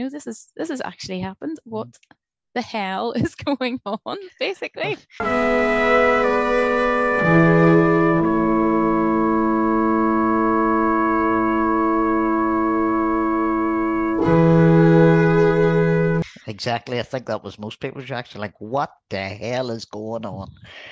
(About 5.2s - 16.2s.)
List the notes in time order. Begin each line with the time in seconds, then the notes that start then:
5.20 G#3 B3 B4 E5
6.23 D5
7.22 E3 E4 G#4
8.19 A3 A4 C#5
14.22 E3 G#4 B4